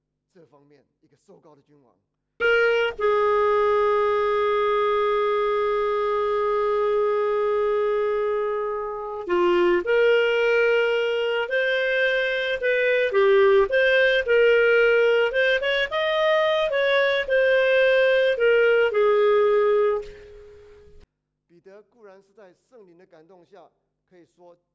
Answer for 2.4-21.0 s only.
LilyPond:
\new Staff \with { instrumentName = "clarinet" } { \time 4/4 \tempo 4 = 109 ais'4 gis'2.~ | gis'1~ | gis'1~ | gis'8 f'4 ais'2~ ais'8~ |
ais'8 c''2 b'4 g'8~ | g'8 c''4 ais'2 c''8 | cis''8 dis''4. cis''4 c''4~ | c''4 ais'4 gis'2 | }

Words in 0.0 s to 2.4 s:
这方面。一个受高的君王，